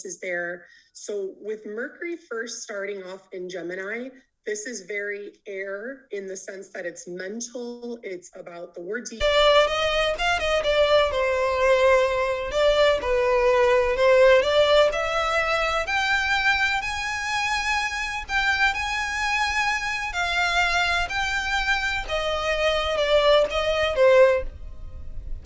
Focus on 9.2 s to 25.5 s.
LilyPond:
\new Staff \with { instrumentName = "violin" } { \time 4/4 \tempo 4 = 126 d''4 dis''4 f''8 dis''8 d''4 | c''2. d''4 | b'2 c''4 d''4 | e''2 g''2 |
gis''2. g''4 | gis''2. f''4~ | f''4 g''2 dis''4~ | dis''4 d''4 dis''4 c''4 | }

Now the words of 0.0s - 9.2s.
is there. So with Mercury first starting off in Gemini, this is very air in the sense that it's mental, it's about the words you